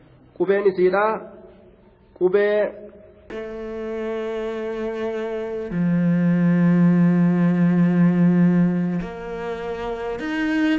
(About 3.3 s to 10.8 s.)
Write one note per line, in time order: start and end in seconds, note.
3.30 5.70 A3
5.70 9.00 F3
9.01 10.19 A#3
10.19 10.79 D#4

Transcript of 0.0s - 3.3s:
قبين سلا قبين